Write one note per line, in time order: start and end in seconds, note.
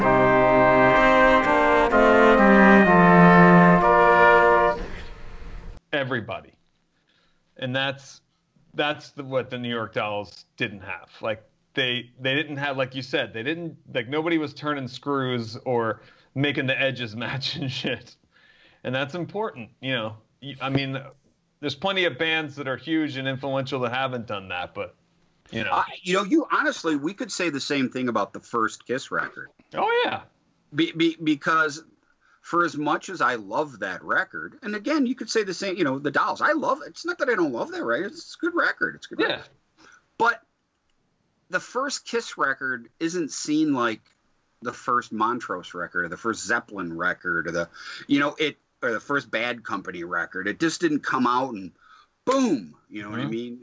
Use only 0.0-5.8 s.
0.00 0.95 C3
0.00 1.44 D#4
0.00 1.89 G4
0.00 1.90 C5
0.96 1.44 C4
1.44 1.91 A#3
1.44 1.89 D4
1.89 2.38 A3
1.89 2.84 C4
1.89 2.37 F4
1.89 3.81 D#5
2.38 2.86 G3
2.38 2.86 G4
2.84 3.81 F3
2.84 4.74 F4
2.84 3.82 A4
3.81 4.77 A#3
3.81 4.77 A#4
3.81 4.76 D5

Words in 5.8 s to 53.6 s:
everybody. And that's that's the, what the New York Dolls didn't have. Like they they didn't have like you said, they didn't like nobody was turning screws or making the edges match and shit. And that's important, you know. I mean, there's plenty of bands that are huge and influential that haven't done that, but you know. I, you know, you honestly, we could say the same thing about the first Kiss record, oh yeah. be, be, because for as much as I love that record, and again, you could say the same. You know, the Dolls, I love. It's not that I don't love that record. It's a good record. It's a good Yeah. record. But the first Kiss record isn't seen like the first Montrose record or the first Zeppelin record or the, you know, it or the first Bad Company record. It just didn't come out and boom. You know what I Mhm. mean?